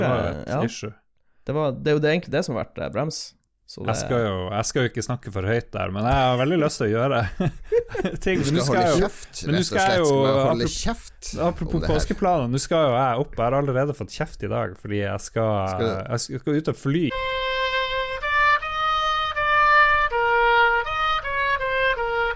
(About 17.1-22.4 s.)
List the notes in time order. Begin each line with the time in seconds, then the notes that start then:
17.10 C5
18.21 D5
18.61 D#5
19.35 D5
20.10 A#4
20.84 D#5
21.23 C#5
21.59 C5
21.96 A#4